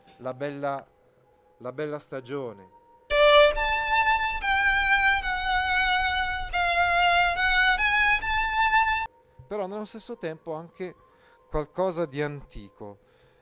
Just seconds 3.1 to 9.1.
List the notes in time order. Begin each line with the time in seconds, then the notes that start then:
3.10 D5
3.55 A5
4.41 G5
5.22 F#5
6.53 F5
7.36 F#5
7.78 G#5
8.21 A5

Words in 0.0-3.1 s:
la bella, la bella stagione,